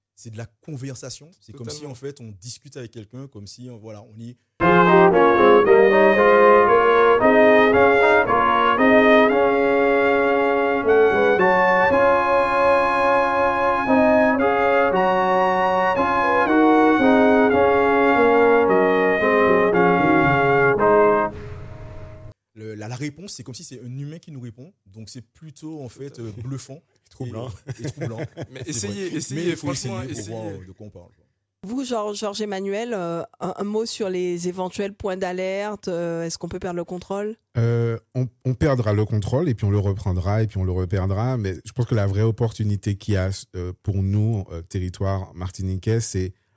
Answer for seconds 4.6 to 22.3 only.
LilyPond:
<<
  \new Staff \with { instrumentName = "trumpet" } { \time 4/4 \tempo 4 = 115 c''4 cis''4 dis''2 | cis''4 dis''4 f''4 cis''4 | dis''4 f''2. | fis''4 a''4 gis''2~ |
gis''2~ gis''8. f''4 ais''16~ | ais''4.~ ais''16 gis''4 fis''4~ fis''16~ | fis''8. f''2~ f''16 dis''4~ | dis''4 f''2 c''4 | }
  \new Staff \with { instrumentName = "horn" } { \time 4/4 gis'8 g'8 f'4 ais'8 cis''8 c''4 | ais'4 gis'2 ais'4 | gis'1 | a'8 b'8 cis''2.~ |
cis''4.~ cis''16 dis''4 cis''4~ cis''16~ | cis''2~ cis''16 b'8 ais'4 gis'16~ | gis'2 ais'2 | gis'4. fis'8 gis'2 | }
  \new Staff \with { instrumentName = "trombone" } { \time 4/4 f'8 dis'8 cis'8 c'8 ais8 dis'8 f'4~ | f'4 dis'4 cis'8 dis'8 f'4 | dis'4 cis'2.~ | cis'4 fis'4 f'2~ |
f'4.~ f'16 dis'4 gis'4 fis'16~ | fis'4.~ fis'16 f'4 fis'4 dis'16~ | dis'8. cis'2.~ cis'16 | c'4 cis'2 dis'4 | }
  \new Staff \with { instrumentName = "tuba" } { \time 4/4 f4 ais8 gis8 g4 gis4 | ais4 c'4 cis'4 ais4 | c'4 cis'2. | a8 gis8 fis4 cis'2~ |
cis'4.~ cis'16 c'4 cis'4 fis16~ | fis4.~ fis16 cis'4 dis'4 c'16~ | c'8. cis'4~ cis'16 ais4 fis4 | gis8 fis8 f8 dis8 cis4 gis4 | }
>>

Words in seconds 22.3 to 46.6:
le- la, la réponse, c'est comme si c'est un humain qui nous répond. Donc c'est plutôt en fait euh, bluffant, Troublant. et, et troublant. Mais essayez, vrai. essayez, Mais il faut franchement, essayer pour essayez. voir euh, de quoi on parle. Vous, Georges Emmanuel, euh, un, mot sur les éventuels points d'alerte. euh, Est-ce qu'on peut perdre le contrôle? Euh, on, perdra le contrôle et puis on le reprendra et puis on le reperdra. Mais je pense que la vraie opportunité qu'il y a pour nous, territoire martiniquais, c'est